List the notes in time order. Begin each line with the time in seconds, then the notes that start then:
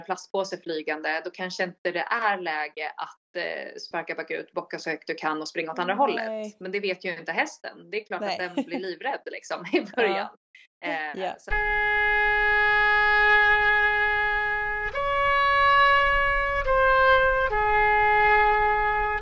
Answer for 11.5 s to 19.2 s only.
11.50 G#4
14.93 C#5
16.65 C5
17.50 G#4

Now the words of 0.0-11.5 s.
plastpåse flygande då kanske inte det är läge att eh, sparka bakut, bocka så högt du kan och springa åt andra Nej. hållet. Men det vet ju inte hästen. Det är klart Nej. att den blir livrädd liksom i början. Eh, Ja. Så